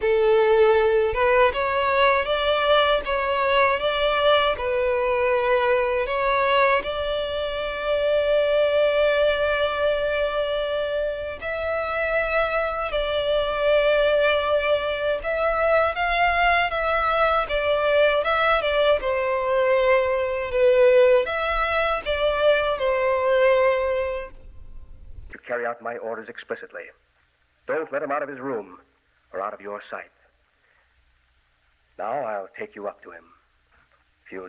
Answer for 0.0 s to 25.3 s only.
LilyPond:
\new Staff \with { instrumentName = "violin" } { \time 4/4 \tempo 4 = 79 a'4. b'8 cis''4 d''4 | cis''4 d''4 b'2 | cis''4 d''2.~ | d''2. e''4~ |
e''4 d''2. | e''4 f''4 e''4 d''4 | e''8 d''8 c''2 b'4 | e''4 d''4 c''2 | }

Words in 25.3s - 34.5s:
you carry out my orders explicitly. Don't let him out of his room or out of your sight. Now I'll take you up to him. If you'll